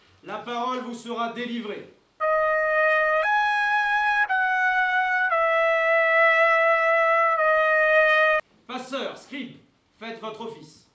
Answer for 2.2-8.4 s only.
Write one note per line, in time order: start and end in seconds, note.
2.20 3.23 D#5
3.23 4.26 G#5
4.28 5.30 F#5
5.30 7.37 E5
7.37 8.40 D#5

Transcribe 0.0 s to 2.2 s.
la parole vous sera délivrée.